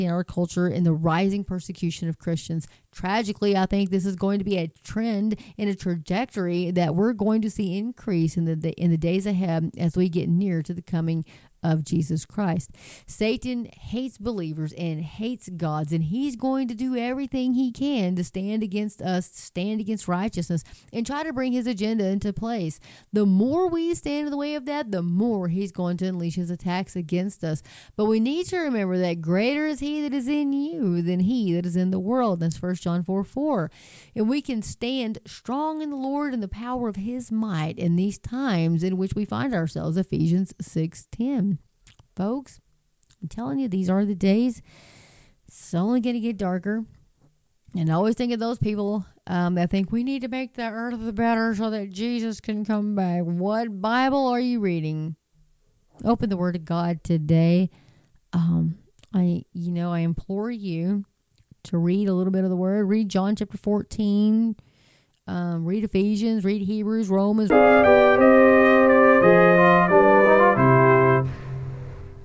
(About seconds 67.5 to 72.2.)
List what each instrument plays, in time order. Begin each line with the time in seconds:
67.50 tuba C4, trombone G#4, horn D5, trumpet F5
67.83 tuba B3, trombone G4, trumpet G5
68.15 tuba C4, horn C5, trumpet D#5
68.88 trumpet D5
69.21 tuba F3, trombone G#4, trumpet D#5
69.57 trombone F4
69.88 tuba G3, trombone D4, horn B4, trumpet D5
70.25 trombone D#4
70.38 trombone F4
70.55 tuba C3, trombone E4, horn G4, trumpet C5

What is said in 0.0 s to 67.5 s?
in our culture and the rising persecution of Christians. Tragically, I think this is going to be a trend and a trajectory that we're going to see increase in the in the days ahead as we get near to the coming of Jesus Christ. Satan hates believers and hates gods, and he's going to do everything he can to stand against us, stand against righteousness, and try to bring his agenda into place. The more we stand in the way of that, the more he's going to unleash his attacks against us. But we need to remember that greater is he that is in you than he that is in the world. That's 1 John 4 4. And we can stand strong in the Lord and the power of his might in these times in which we find ourselves. Ephesians 6 10 folks. I'm telling you, these are the days. It's only going to get darker. And I always think of those people um, that think we need to make the earth better so that Jesus can come back. What Bible are you reading? Open the Word of God today. Um, I, you know, I implore you to read a little bit of the Word. Read John chapter 14. Um, read Ephesians. Read Hebrews, Romans.